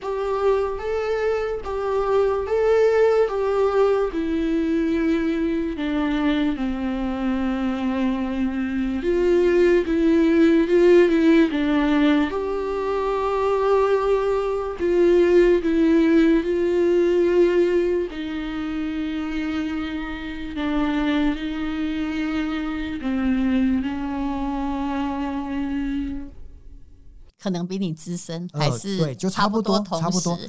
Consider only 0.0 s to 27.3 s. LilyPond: \new Staff \with { instrumentName = "viola" } { \time 4/4 \tempo 4 = 73 g'4 a'4 g'4 a'4 | g'4 e'2 d'4 | c'2. f'4 | e'4 f'8 e'8 d'4 g'4~ |
g'2 f'4 e'4 | f'2 dis'2~ | dis'4 d'4 dis'2 | c'4 cis'2. | }